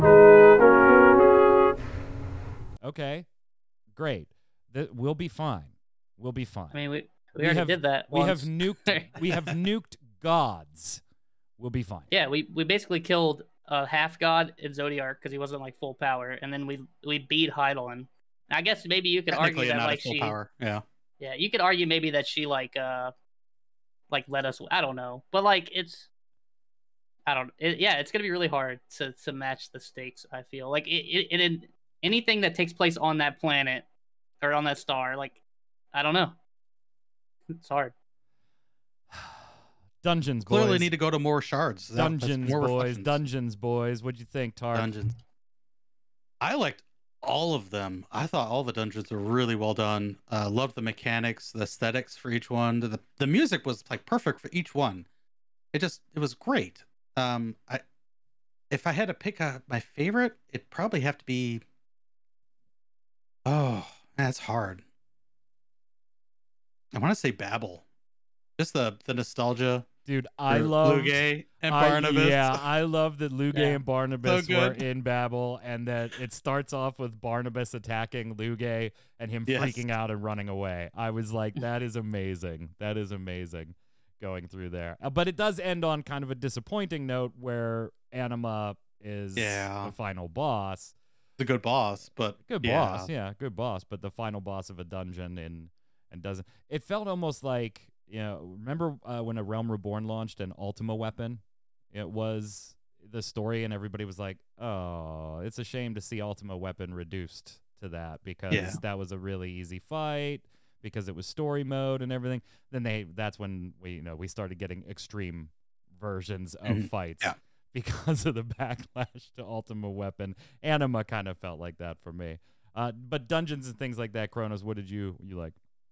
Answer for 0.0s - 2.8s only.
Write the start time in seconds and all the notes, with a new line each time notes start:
0.00 G#3 D#4 G#4 B4
0.58 A#3 C#4 F#4 A#4
0.87 B3
1.16 C#4 G#4